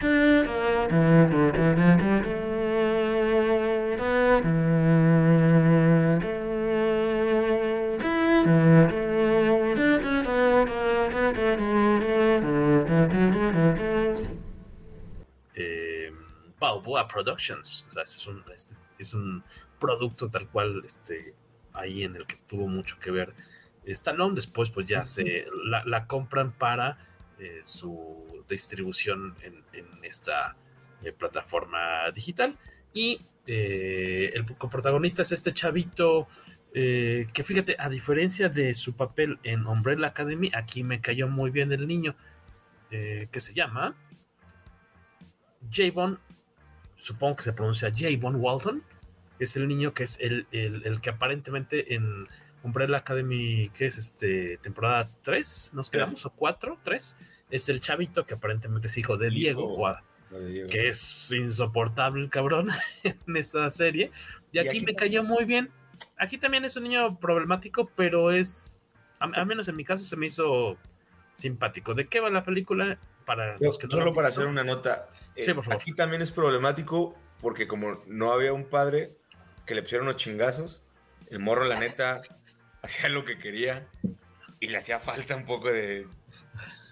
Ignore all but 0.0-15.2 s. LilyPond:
\new Staff \with { instrumentName = "cello" } { \time 4/4 \tempo 4 = 135 d'4 ais4 e4 d8 e8 | f8 g8 a2.~ | a4 b4 e2~ | e2 a2~ |
a2 e'4 e4 | a2 d'8 cis'8 b4 | ais4 b8 a8 gis4 a4 | d4 e8 fis8 gis8 e8 a4 | }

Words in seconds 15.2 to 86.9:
eh, Balboa Productions. Es un, este, es un producto tal cual este, ahí en el que tuvo mucho que ver Stallone. Después, pues ya se la, compran para eh, su distribución en, esta eh, plataforma digital. Y el coprotagonista es este chavito eh, que fíjate, a diferencia de su papel en Umbrella Academy, aquí me cayó muy bien el niño, eh, que se llama Javon, supongo que se pronuncia Javon Walton, es el niño que es el, que aparentemente en Umbrella Academy, que es este temporada 3, nos quedamos, o 4, 3, es el chavito que aparentemente es hijo de Diego, que es insoportable el cabrón en esa serie, y aquí me cayó muy bien aquí también es un niño problemático, pero es, al menos en mi caso, se me hizo simpático. ¿De qué va la película? Para solo para hacer una nota. Eh, aquí también es problemático porque como no había un padre que le pusieron unos chingazos, el morro la neta hacía lo que quería y le hacía falta un poco de